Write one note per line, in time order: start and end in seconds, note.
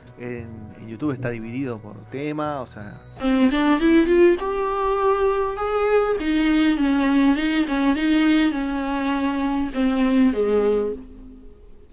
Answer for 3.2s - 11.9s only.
3.20 3.50 C4
3.51 3.80 D4
3.80 4.06 E4
4.06 4.36 F4
4.39 5.57 G4
5.57 6.16 G#4
6.19 6.77 D#4
6.77 7.36 C#4
7.36 7.66 D#4
7.67 7.95 C#4
7.95 8.51 D#4
8.51 9.70 C#4
9.73 10.33 C4
10.33 10.92 G#3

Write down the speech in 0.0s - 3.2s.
En, en YouTube está dividido por tema, o sea,